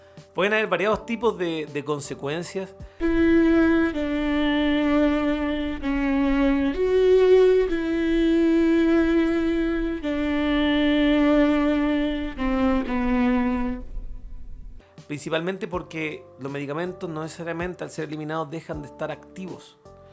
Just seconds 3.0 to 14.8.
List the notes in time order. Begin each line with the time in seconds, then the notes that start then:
3.00 E4
3.93 D4
5.81 C#4
6.74 F#4
7.68 E4
10.02 D4
12.37 C4
12.87 B3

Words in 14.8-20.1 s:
principalmente porque los medicamentos no necesariamente al ser eliminados dejan de estar activos.